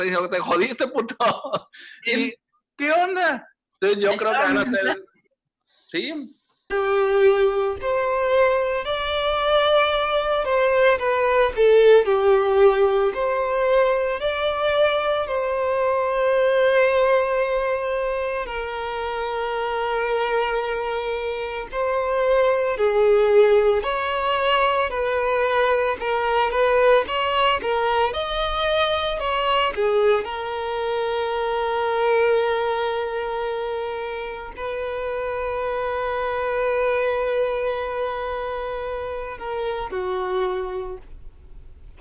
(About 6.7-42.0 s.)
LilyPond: \new Staff \with { instrumentName = "violin" } { \time 4/4 \tempo 4 = 56 g'4 c''4 d''4. c''8 | b'8 a'8 g'4 c''4 d''4 | c''2. ais'4~ | ais'2 c''4 gis'4 |
cis''4 b'4 ais'8 b'8 cis''8 ais'8 | dis''4 cis''8 gis'8 ais'2~ | ais'2 b'2~ | b'2~ b'8 ais'8 fis'4 | }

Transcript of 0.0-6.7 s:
diciendo, te jodiste, puto. ¿Y qué onda? Entonces yo creo que van a hacer, sí,